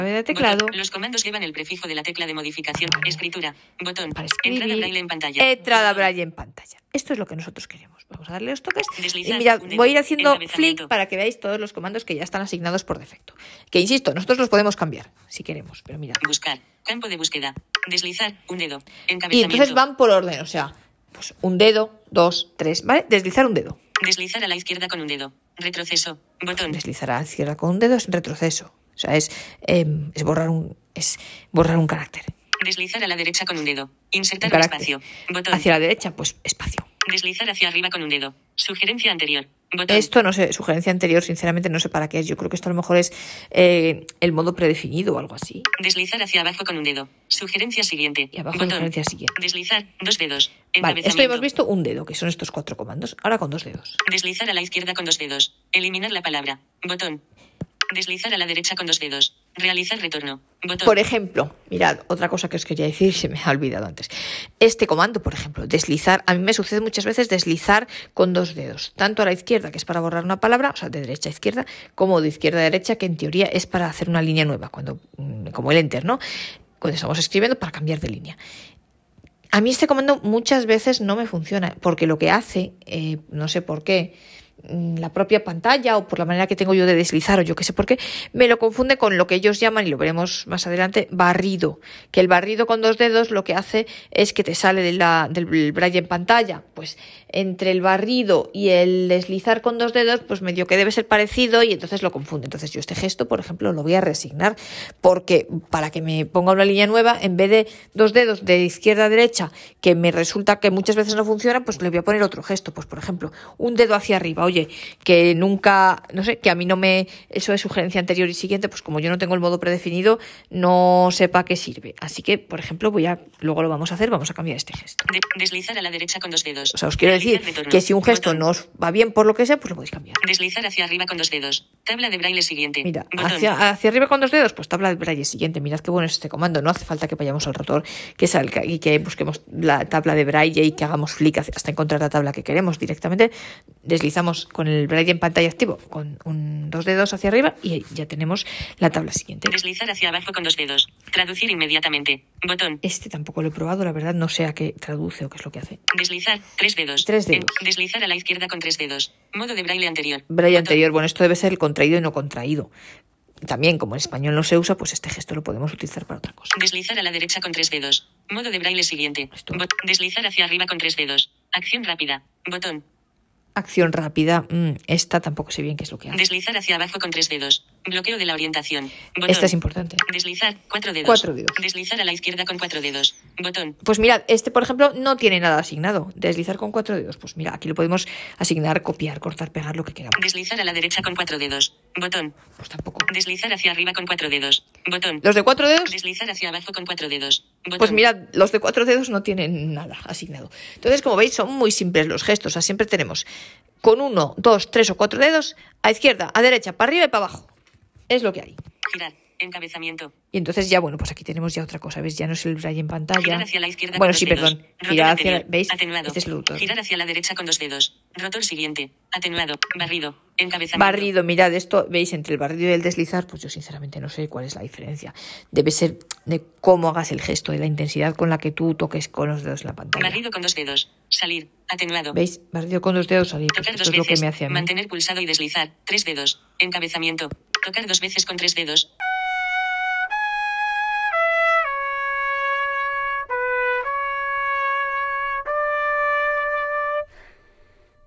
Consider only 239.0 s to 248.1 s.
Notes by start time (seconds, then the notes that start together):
239.00 F#5
240.10 G#5
241.12 E5
241.64 C#5
243.29 B4
243.83 C#5
245.46 D5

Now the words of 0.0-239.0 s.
de teclado. Botón. Los comandos llevan el prefijo de la tecla de modificación. Escritura. Botón. Para. Entrada braille en pantalla. Entrada braille en pantalla. Esto es lo que nosotros queremos. Vamos a darle los toques. Deslizar, y dedo, voy a ir haciendo flick para que veáis todos los comandos que ya están asignados por defecto. Que insisto, nosotros los podemos cambiar si queremos, pero mirad. Buscar. Campo de búsqueda. Deslizar. Un dedo. Y entonces van por orden, o sea, pues un dedo, dos, tres, ¿vale? Deslizar un dedo. Deslizar a la izquierda con un dedo. Retroceso. Botón. Deslizar a la izquierda con un dedo es retroceso. O sea, es, em, es borrar un es borrar un carácter. Deslizar a la derecha con un dedo. Insertar Un un espacio. Botón. Hacia la derecha, pues espacio. Deslizar hacia arriba con un dedo. Sugerencia anterior. Botón. Esto no sé, sugerencia anterior, sinceramente no sé para qué es. Yo creo que esto a lo mejor es eh, el modo predefinido o algo así. Deslizar hacia abajo con un dedo. Sugerencia siguiente. Y abajo Botón. sugerencia siguiente. Deslizar. Dos dedos. Vale, esto hemos visto un dedo, que son estos cuatro comandos. Ahora con dos dedos. Deslizar a la izquierda con dos dedos. Eliminar la palabra. Botón. Deslizar a la derecha con dos dedos. Realizar retorno. Por ejemplo, mirad, otra cosa que os quería decir, se me ha olvidado antes. Este comando, por ejemplo, deslizar, a mí me sucede muchas veces deslizar con dos dedos, tanto a la izquierda, que es para borrar una palabra, o sea, de derecha a izquierda, como de izquierda a derecha, que en teoría es para hacer una línea nueva, cuando, mm, como el enter, ¿no? Cuando estamos escribiendo para cambiar de línea. A mí este comando muchas veces no me funciona, porque lo que hace, eh, no sé por qué, la propia pantalla o por la manera que tengo yo de deslizar o yo qué sé por qué, me lo confunde con lo que ellos llaman, y lo veremos más adelante, barrido. Que el barrido con dos dedos lo que hace es que te sale del braille en pantalla. Pues entre el barrido y el deslizar con dos dedos, pues medio que debe ser parecido y entonces lo confunde. Entonces yo este gesto, por ejemplo, lo voy a resignar porque para que me ponga una línea nueva, en vez de dos dedos de izquierda a derecha, que me resulta que muchas veces no funciona, pues le voy a poner otro gesto. Pues por ejemplo, un dedo hacia arriba. Oye, que nunca, no sé, que a mí no me, eso es sugerencia anterior y siguiente, pues como yo no tengo el modo predefinido, no sepa qué sirve. Así que, por ejemplo, voy a, luego lo vamos a hacer, vamos a cambiar este gesto. De- deslizar a la derecha con dos dedos. O sea, os quiero decir que si un gesto no os va bien por lo que sea, pues lo podéis cambiar. Deslizar hacia arriba con dos dedos. Tabla de braille siguiente. Mira, hacia, hacia arriba con dos dedos, pues tabla de braille siguiente. Mirad qué bueno es este comando. No hace falta que vayamos al rotor que salga y que busquemos la tabla de braille y que hagamos flick hasta encontrar la tabla que queremos. Directamente deslizamos con el braille en pantalla activo con un, dos dedos hacia arriba y ya tenemos la tabla siguiente. Deslizar hacia abajo con dos dedos. Traducir inmediatamente. Botón. Este tampoco lo he probado, la verdad no sé a qué traduce o qué es lo que hace. Deslizar. Tres dedos. Tres dedos. En- deslizar a la izquierda con tres dedos. Modo de braille anterior. Braille Botón. anterior, bueno, esto debe ser el contraído y no contraído. También, como en español no se usa, pues este gesto lo podemos utilizar para otra cosa. Deslizar a la derecha con tres dedos. Modo de braille siguiente. Esto. Deslizar hacia arriba con tres dedos. Acción rápida. Botón. Acción rápida, mm, esta tampoco sé bien qué es lo que hace. Deslizar hacia abajo con tres dedos. Bloqueo de la orientación. Botón. Esta es importante. Deslizar. Cuatro dedos. Cuatro dedos. Deslizar a la izquierda con cuatro dedos. Botón. Pues mirad, este por ejemplo no tiene nada asignado. Deslizar con cuatro dedos. Pues mira, aquí lo podemos asignar, copiar, cortar, pegar, lo que queramos. Deslizar a la derecha con cuatro dedos. Botón. Pues tampoco. Deslizar hacia arriba con cuatro dedos. Botón. Los de cuatro dedos, Deslizar hacia abajo con cuatro dedos. Botón. pues mirad, los de cuatro dedos no tienen nada asignado. Entonces, como veis, son muy simples los gestos. O sea, siempre tenemos con uno, dos, tres o cuatro dedos, a izquierda, a derecha, para arriba y para abajo. Es lo que hay. Girar. Encabezamiento. Y entonces ya, bueno, pues aquí tenemos ya otra cosa, ¿ves? Ya no es el braille en pantalla. Girar hacia la izquierda bueno, con sí, dos dedos. perdón. Girar hacia. ¿veis? Atenuado. Este es el rotor. Girar hacia la derecha con dos dedos. Rotor siguiente. Atenuado. Barrido. Encabezamiento. Barrido, mirad esto, veis, entre el barrido y el deslizar, pues yo sinceramente no sé cuál es la diferencia. Debe ser de cómo hagas el gesto, de la intensidad con la que tú toques con los dedos la pantalla. Barrido con dos dedos. Salir. Atenuado. ¿Veis? Barrido con dos dedos salir. Pues Tocar esto dos es lo que me hace a mí. Mantener pulsado y deslizar. Tres dedos. Encabezamiento. Tocar dos veces con tres dedos.